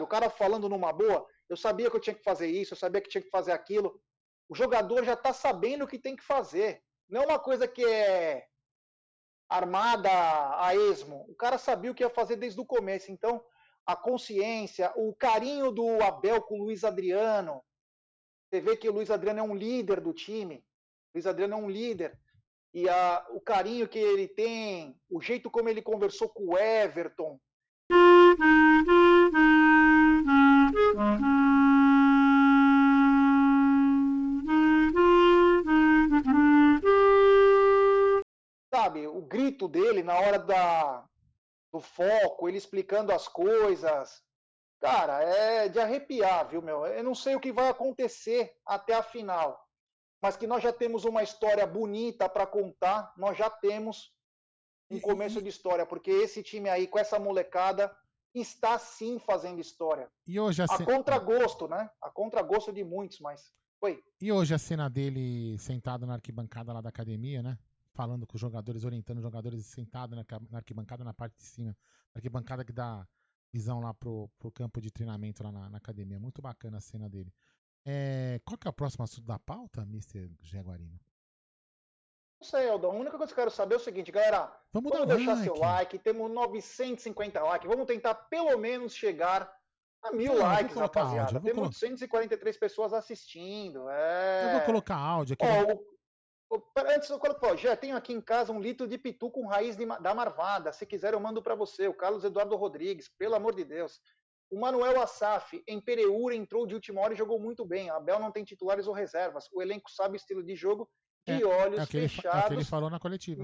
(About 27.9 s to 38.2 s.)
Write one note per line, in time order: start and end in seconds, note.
27.90 28.37 F4
28.37 28.84 D#4
28.84 29.30 F4
29.30 30.23 D#4
30.23 30.70 C#4
30.73 30.94 G#4
30.94 31.17 G#3
31.19 34.45 C#4
34.45 34.91 D#4
34.92 35.63 F4
35.63 36.08 D#4
36.08 36.19 D4
36.24 36.31 C4
36.31 36.78 D4
36.82 38.22 G4